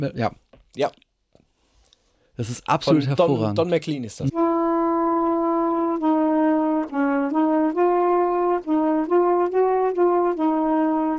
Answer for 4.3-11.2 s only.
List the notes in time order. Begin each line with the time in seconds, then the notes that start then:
4.30 E4
5.98 D#4
6.89 C#4
7.31 D#4
7.73 F4
8.64 D#4
9.06 F4
9.49 F#4
9.93 F4
10.34 D#4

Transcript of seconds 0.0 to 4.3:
Äh, äh, ja, ja, das ist von absolut Don, hervorragend. Don McLean ist das,